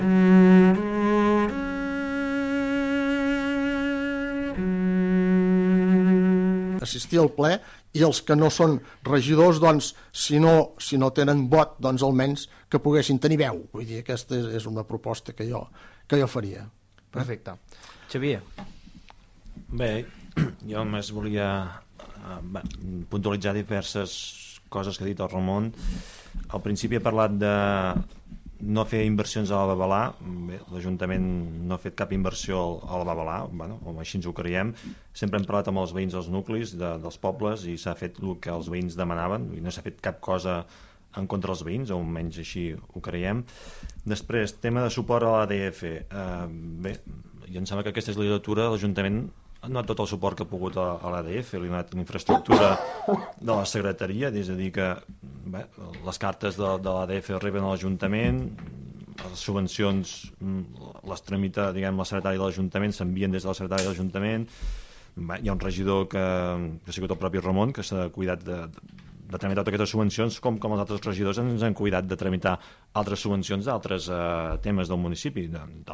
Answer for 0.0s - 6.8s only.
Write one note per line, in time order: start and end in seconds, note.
0.00 0.75 F#3
0.75 1.49 G#3
1.49 4.53 C#4
4.56 6.79 F#3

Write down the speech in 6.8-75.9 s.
assistir al ple i els que no són regidors, doncs, si, no, si no tenen vot, doncs almenys que poguessin tenir veu. Vull dir, aquesta és una proposta que jo, que jo faria. Perfecte. Xavier. Bé, jo només volia eh, puntualitzar diverses coses que ha dit el Ramon. Al principi he parlat de, no fer inversions a la Babalà l'Ajuntament no ha fet cap inversió a la Babalà bueno, així ens ho creiem sempre hem parlat amb els veïns dels nuclis de, dels pobles i s'ha fet el que els veïns demanaven i no s'ha fet cap cosa en contra dels veïns, o almenys així ho creiem. Després, tema de suport a l'ADF. Eh, bé, i em sembla que aquesta legislatura, l'Ajuntament ha donat tot el suport que ha pogut a, l'ADF, li ha donat una infraestructura de la secretaria, és a dir que bé, les cartes de, de l'ADF arriben a l'Ajuntament, les subvencions mm, les tramita diguem, la secretària de l'Ajuntament, s'envien des de la secretària de l'Ajuntament, hi ha un regidor que, que ha sigut el propi Ramon que s'ha cuidat de, de tramitar totes aquestes subvencions com, com els altres regidors ens han cuidat de tramitar altres subvencions d'altres eh, temes del municipi, de, de